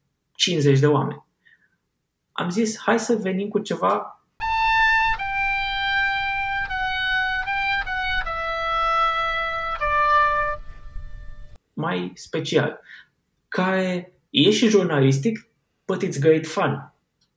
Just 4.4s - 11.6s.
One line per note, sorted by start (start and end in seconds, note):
4.40 5.17 A5
5.18 6.69 G5
6.69 7.46 F#5
7.46 7.84 G5
7.85 8.24 F#5
8.25 9.78 E5
9.79 10.56 D5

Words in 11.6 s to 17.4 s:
mai special, care e și jurnalistic, but it's great fun.